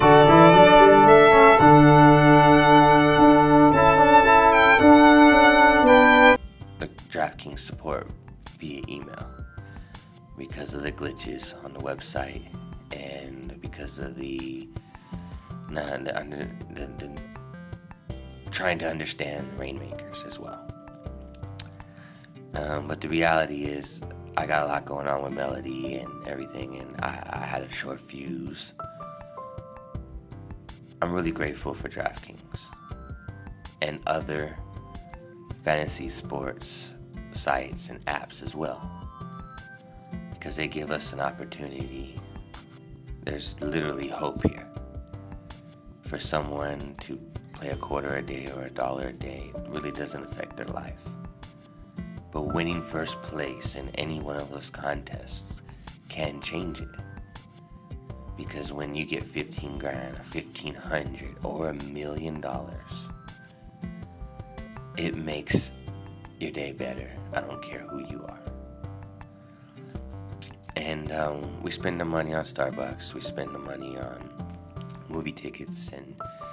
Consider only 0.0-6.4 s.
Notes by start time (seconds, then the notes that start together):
0.00 D3 F#4 A4 D5
0.28 E3 E4
0.52 F#3 D4
0.78 G3
1.04 A3 E5
1.30 C#4
1.59 D3 D4 F#5
3.18 D4
3.71 C#4 E4 A5
3.97 D4
4.24 E4
4.52 G5
4.78 D4 F#5
5.30 C#4
5.82 B3 B4 G5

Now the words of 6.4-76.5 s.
the DraftKings support via email because of the glitches on the website and because of the, the, the, the trying to understand Reignmakers as well. Um, but the reality is, I got a lot going on with Melody and everything, and I, I had a short fuse. I'm really grateful for DraftKings and other fantasy sports sites and apps as well because they give us an opportunity. There's literally hope here for someone to play a quarter a day or a dollar a day. It really doesn't affect their life. But winning first place in any one of those contests can change it. Because when you get 15 grand or 1500 or a million dollars, it makes your day better. I don't care who you are. And um, we spend the money on Starbucks, we spend the money on movie tickets, and